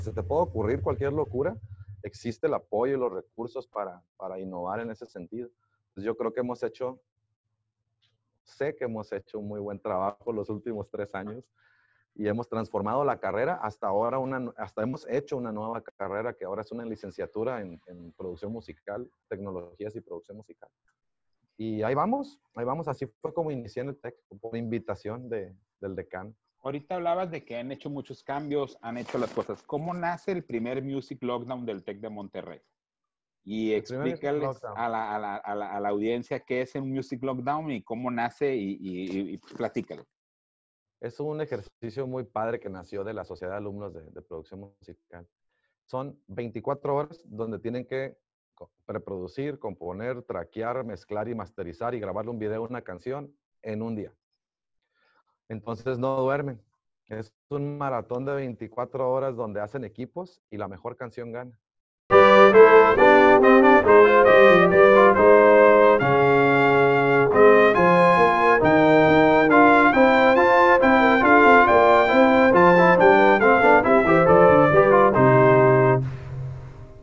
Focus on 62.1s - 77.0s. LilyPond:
<<
  \new Staff \with { instrumentName = "trumpet" } { \time 4/4 \tempo 4 = 138 d''4 c''4 d''4 dis''8 d''8 | c''4 dis''4 d''4 c''4~ | c''4 f''2. | dis''4 gis''2 g''4~ |
g''4 f''4 g''4 a''4 | g''4 f''4 g''2 | a''4 g''4 f''4 e''4 | d''2 c''2 | }
  \new Staff \with { instrumentName = "horn" } { \time 4/4 b'4 a'4 g'2 | gis'8 c''4~ c''16 d''16 b'4 c''4~ | c''4 gis'2.~ | gis'4 c''4 ais'2~ |
ais'2 c''2~ | c''8 ais'8 a'4 d''4 c''4~ | c''4. b'8 a'4 g'8 c''8~ | c''4 b'4 g'2 | }
  \new Staff \with { instrumentName = "trombone" } { \time 4/4 g'4 e'4 d'4 c'8 d'8 | dis'8 f'8 g'4. f'8 dis'4~ | dis'4 cis'2. | c'4 f'2 dis'4~ |
dis'4 f'4 e'4 f'4 | e'4 f'2 e'4 | f'8 e'8 d'4 c'8 d'8 e'8 g'8 | a'4 g'8 f'8 dis'2 | }
  \new Staff \with { instrumentName = "tuba" } { \time 4/4 g4 a4 b4 c'4 | gis4 g8 f8 g4 gis4~ | gis4 cis2. | gis4 f4 ais4 dis4 |
dis'4 d'4 c'4 f'4 | c'4 d'8 c'8 ais4 c'4 | f4 g4 a8 b8 c'8 e8 | f8 d8 g4 c2 | }
>>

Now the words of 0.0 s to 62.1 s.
se te pueda ocurrir, cualquier locura, existe el apoyo y los recursos para, para innovar en ese sentido. Entonces yo creo que hemos hecho, sé que hemos hecho un muy buen trabajo los últimos tres años y hemos transformado la carrera. Hasta ahora, una, hasta hemos hecho una nueva carrera que ahora es una licenciatura en, en producción musical, tecnologías y producción musical. Y ahí vamos, ahí vamos. Así fue como inicié en el TEC, por invitación de, del decano. Ahorita hablabas de que han hecho muchos cambios, han hecho las cosas. ¿Cómo nace el primer Music Lockdown del TEC de Monterrey? Y explícales a la, a, la, a, la, audiencia qué es un Music Lockdown y cómo nace y, y, y, platícale. Es un ejercicio muy padre que nació de la Sociedad de Alumnos de, de Producción Musical. Son 24 horas donde tienen que preproducir, componer, traquear, mezclar y masterizar y grabarle un video, una canción en un día. Entonces no duermen. Es un maratón de 24 horas donde hacen equipos y la mejor canción gana.